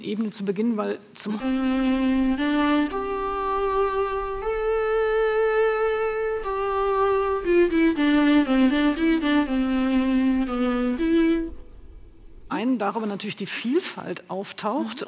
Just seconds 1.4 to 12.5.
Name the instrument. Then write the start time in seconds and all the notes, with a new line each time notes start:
viola
1.40 C4
2.37 D4
2.91 G4
4.41 A4
6.43 G4
7.45 F4
7.70 E4
7.96 D4
8.46 C4
8.70 D4
8.96 E4
9.21 D4
9.46 C4
10.46 B3
10.98 E4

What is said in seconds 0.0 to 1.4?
Ebene zu beginnen, weil zum mhm.